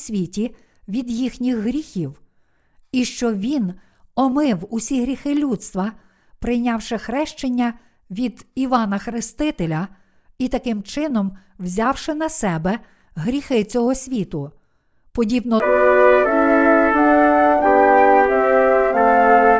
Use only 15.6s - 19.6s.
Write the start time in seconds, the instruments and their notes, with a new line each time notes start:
15.60 bassoon B3, horn F#4, trumpet B4, flute D5
16.24 bassoon C#4, horn E4, trumpet A4, flute E5
16.92 bassoon D4, horn D4, flute F#5
17.60 bassoon B3, trumpet G4, flute G5
18.26 horn C4, bassoon C4, flute E5
18.92 bassoon A3, trumpet A4, flute F5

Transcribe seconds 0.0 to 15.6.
світі від їхніх гріхів, і що Він омив усі гріхи людства, прийнявши хрещення від Івана Хрестителя і таким чином взявши на себе гріхи цього світу. Подібно